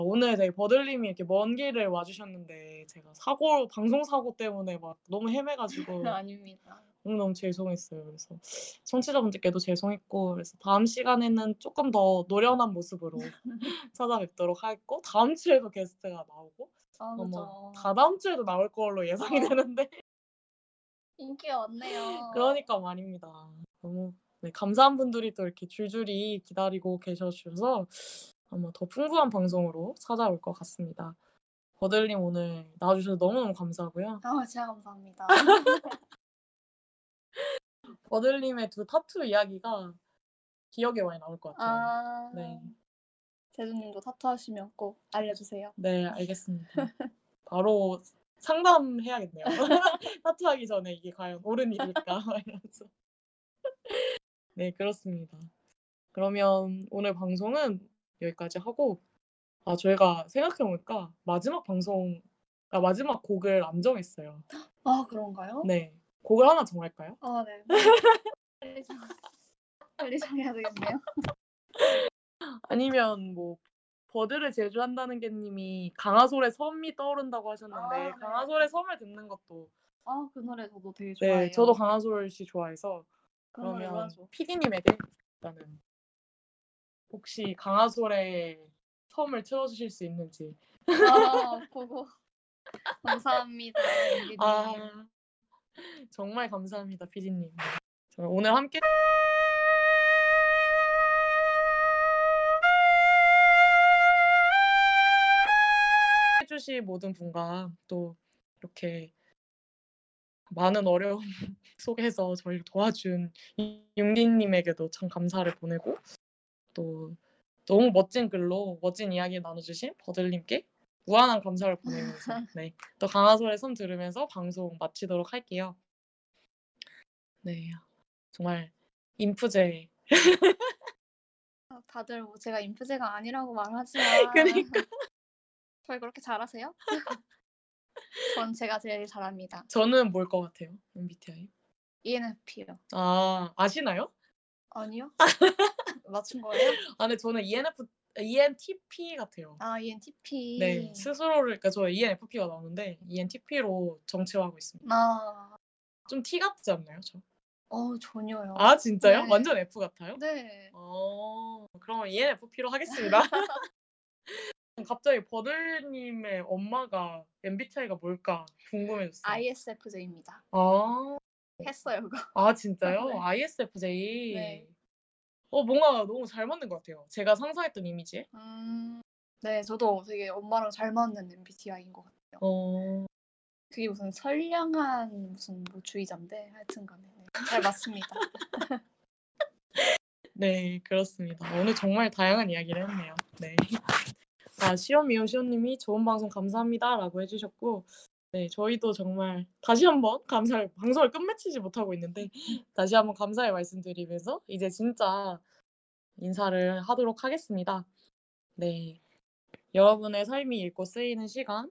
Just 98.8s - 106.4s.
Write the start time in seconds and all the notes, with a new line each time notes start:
98.82 D#5
102.62 F5
104.51 G5
105.46 G#5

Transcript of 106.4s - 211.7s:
해주실 모든 분과 또 이렇게 많은 어려움 속에서 저희를 도와준 윤기님에게도 참 감사를 보내고 또 너무 멋진 글로 멋진 이야기 나눠주신 버들님께 무한한 감사를 보내면서 네, 또 강하솔의 섬 들으면서 방송 마치도록 할게요. 네, 정말 인프제 다들 뭐 제가 인프제가 아니라고 말하지만 그러니까. 저희 그렇게 잘하세요? 전 제가 제일 잘합니다. 저는 뭘것 같아요? MBTI? ENFP요. 아 아시나요? 아니요? 맞춘 거예요? 아, 근데 저는 ENF, ENTP 같아요. 아 ENTP. 네, 스스로를, 그러니까 저 ENFP가 나오는데 ENTP로 정체화하고 있습니다. 아, 좀 T 같지 않나요, 저? 어 전혀요. 아, 진짜요? 네. 완전 F 같아요? 네. 어, 그러면 ENFP로 하겠습니다. 갑자기 버들님의 엄마가 MBTI가 뭘까 궁금해졌어요. ISFJ입니다. 아, 했어요 그거. 아 진짜요? 네. ISFJ. 네. 어, 뭔가 너무 잘 맞는 것 같아요. 제가 상상했던 이미지에. 음, 네, 저도 되게 엄마랑 잘 맞는 MBTI인 것 같아요. 어, 그게 무슨 선량한 무슨 뭐 주의자인데 하여튼 간에 네, 잘 맞습니다. 네, 그렇습니다. 오늘 정말 다양한 이야기를 했네요. 네. 아, 시오미오 시오님이 좋은 방송 감사합니다 라고 해주셨고, 네, 저희도 정말 다시 한번 감사를 방송을 끝맺히지 못하고 있는데 다시 한번 감사의 말씀드리면서 이제 진짜 인사를 하도록 하겠습니다. 네. 여러분의 삶이 읽고 쓰이는 시간,